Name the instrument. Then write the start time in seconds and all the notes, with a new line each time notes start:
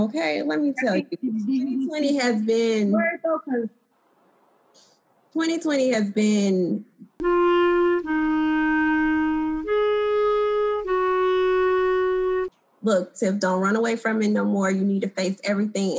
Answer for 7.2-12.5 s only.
clarinet
7.20 F4
8.03 D#4
9.64 G#4
10.84 F#4